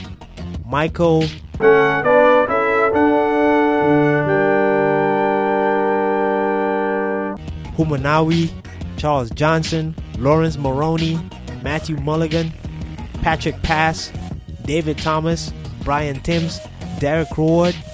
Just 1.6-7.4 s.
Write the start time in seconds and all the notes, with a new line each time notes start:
1.60 A3 C#4 A4 F#5
2.02 B3 D4 B4 D5
2.47 C#4 E4 A4 E5
2.92 D4 F#5
3.81 D3
4.24 G3 A#4 G5